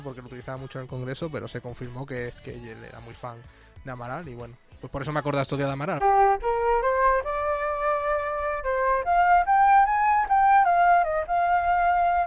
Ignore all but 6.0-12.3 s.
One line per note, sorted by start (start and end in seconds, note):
6.00 6.38 G4
6.41 6.82 A#4
6.82 7.22 C5
7.23 8.63 D5
8.63 9.04 C5
9.04 9.44 F5
9.46 9.85 G5
9.85 10.26 G#5
10.28 10.64 G5
10.64 11.04 F5
11.04 11.24 D#5
11.27 12.26 F5